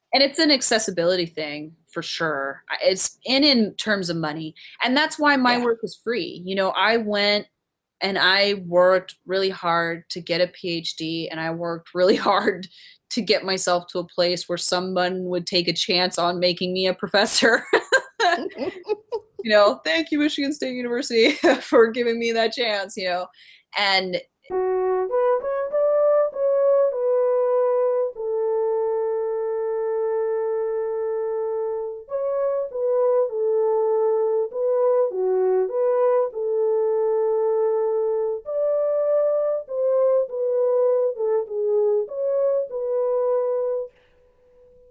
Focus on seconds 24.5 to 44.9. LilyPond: \new Staff \with { instrumentName = "horn" } { \time 4/4 \tempo 4 = 99 fis'4 b'8 cis''8 d''4 cis''4 | b'2 a'2~ | a'1~ | a'8 cis''4 b'4 a'4.~ |
a'8 b'4 fis'4 b'4 a'8~ | a'2. d''4~ | d''4 c''4 b'4. a'8 | gis'4 cis''4 b'2 | }